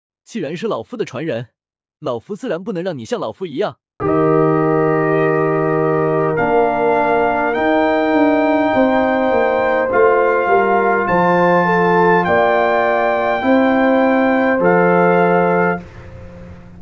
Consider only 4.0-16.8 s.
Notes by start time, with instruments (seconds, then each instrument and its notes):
4.00 tuba D#3, trombone G4, horn A#4, trumpet D#5
6.36 tuba A#3, trombone D4, trumpet F5
7.53 trombone D#4, tuba D#4, trumpet G5
8.12 tuba D4
8.74 tuba C4, horn C5
9.31 tuba A#3
9.90 tuba A3, trombone F4, trumpet F5
10.47 tuba G3, horn A#4
11.07 tuba F3, horn C5, trumpet A5
11.65 horn A4
12.24 tuba A#3, horn D5, trumpet G5
13.41 tuba C4, trombone E4, horn C5
14.59 tuba F3, trombone A4, trumpet F5